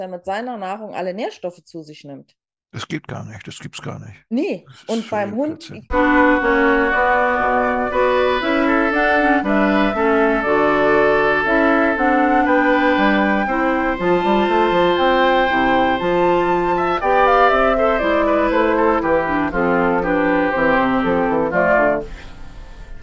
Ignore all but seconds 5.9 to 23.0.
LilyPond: <<
  \new Staff \with { instrumentName = "flute" } { \time 4/4 \tempo 4 = 119 b'4 cis''4 d''2~ | d''4 e''4 fis''4 e''4~ | e''4 d''2 e''4 | fis''4 g''2. |
a''2 g''2 | a''2 g''8 f''8 e''4 | d''4 c''4 b'4 a'4 | b'4 c''4 a'4 d''4 | }
  \new Staff \with { instrumentName = "oboe" } { \time 4/4 fis'1 | b'4. a'4. b'4 | a'1~ | a'4 b'2 c''4~ |
c''1~ | c''4. e''8 d''4. c''8~ | c''8 b'4 a'8 g'4 f'4 | g'2. f'4 | }
  \new Staff \with { instrumentName = "clarinet" } { \time 4/4 d'4 cis'4 b2 | fis'4 e'4 d'8 cis'8 d'4 | cis'4 fis'2 e'4 | d'2. e'4 |
f'2. e'4 | f'2 g'4. a'8 | e'2~ e'8 d'8 c'4 | d'4 c'2 a4 | }
  \new Staff \with { instrumentName = "bassoon" } { \time 4/4 b4 ais4 b4 b,4 | b4 cis'4 d'4 g4 | a4 d2 cis'4 | c'4 b4 g4 c'4 |
f8 g8 a8 f8 c'4 c4 | f2 b4 c'4 | gis4 a4 e4 f4~ | f4 e8 c8 f8 e8 f8 d8 | }
>>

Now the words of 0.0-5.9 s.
er mit seiner Nahrung alle Nährstoffe zu sich nimmt? Das geht gar nicht, das gibt's gar nicht. Nee, und beim Hund